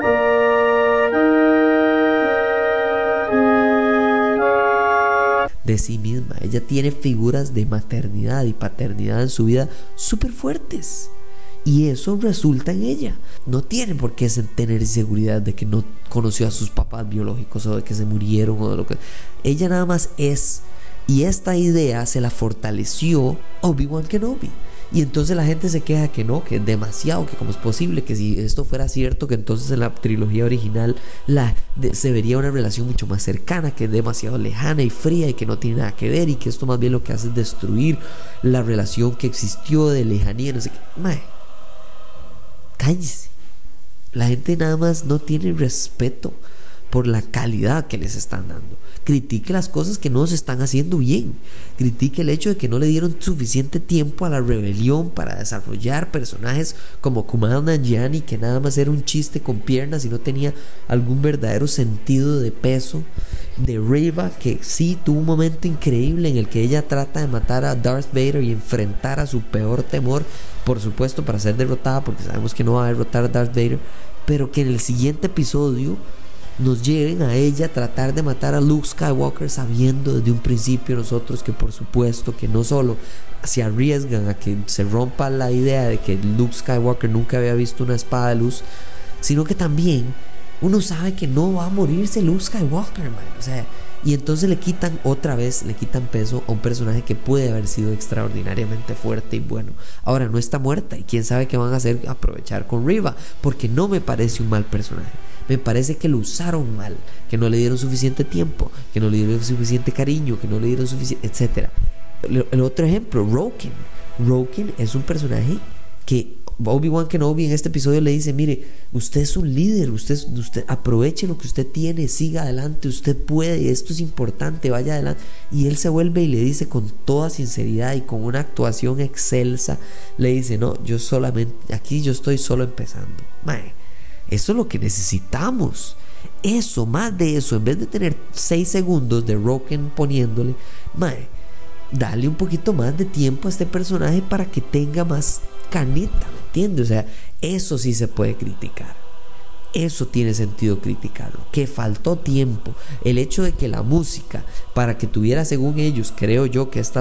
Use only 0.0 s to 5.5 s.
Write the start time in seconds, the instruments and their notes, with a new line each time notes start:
0.00 tuba A#3, trombone A#4, saxophone D5, clarinet A#5
1.10 tuba D#4, saxophone D#5, clarinet G5
2.21 tuba C#4
3.27 tuba C4, trombone G#4, clarinet G#5
4.36 tuba C#4, saxophone C#5, clarinet F5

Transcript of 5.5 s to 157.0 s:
de sí misma. Ella tiene figuras de maternidad y paternidad en su vida súper fuertes. Y eso resulta en ella. No tiene por qué tener seguridad de que no conoció a sus papás biológicos o de que se murieron o de lo que... Ella nada más es. Y esta idea se la fortaleció Obi-Wan Kenobi. Y entonces la gente se queja que no, que es demasiado, que cómo es posible, que si esto fuera cierto, que entonces en la trilogía original la, se vería una relación mucho más cercana, que es demasiado lejana y fría y que no tiene nada que ver y que esto más bien lo que hace es destruir la relación que existió de lejanía, no sé qué. La gente nada más no tiene respeto por la calidad que les están dando. Critique las cosas que no se están haciendo bien. Critique el hecho de que no le dieron suficiente tiempo a la rebelión para desarrollar personajes como Kumail Nanjiani, que nada más era un chiste con piernas y no tenía algún verdadero sentido de peso. De Reva, que sí tuvo un momento increíble en el que ella trata de matar a Darth Vader y enfrentar a su peor temor, por supuesto, para ser derrotada, porque sabemos que no va a derrotar a Darth Vader, pero que en el siguiente episodio nos lleven a ella a tratar de matar a Luke Skywalker sabiendo desde un principio nosotros que por supuesto que no solo se arriesgan a que se rompa la idea de que Luke Skywalker nunca había visto una espada de luz, sino que también uno sabe que no va a morirse Luke Skywalker, man. O sea, y entonces le quitan otra vez, le quitan peso a un personaje que puede haber sido extraordinariamente fuerte y bueno. Ahora no está muerta y quién sabe qué van a hacer aprovechar con Riva, porque no me parece un mal personaje. Me parece que lo usaron mal, que no le dieron suficiente tiempo, que no le dieron suficiente cariño, que no le dieron suficiente, etcétera. El otro ejemplo, Roken. Roken es un personaje que Obi-Wan Kenobi en este episodio le dice, mire, usted es un líder, usted, usted aproveche lo que usted tiene, siga adelante, usted puede, esto es importante, vaya adelante. Y él se vuelve y le dice con toda sinceridad y con una actuación excelsa, le dice, no, yo solamente, aquí yo estoy solo empezando. Mae, eso es lo que necesitamos. Eso, más de eso, en vez de tener 6 segundos de Roken poniéndole, mae, dale un poquito más de tiempo a este personaje para que tenga más canita, ¿me entiendes? O sea, eso sí se puede criticar. Eso tiene sentido criticarlo. Que faltó tiempo. El hecho de que la música, para que tuviera, según ellos, creo yo que esta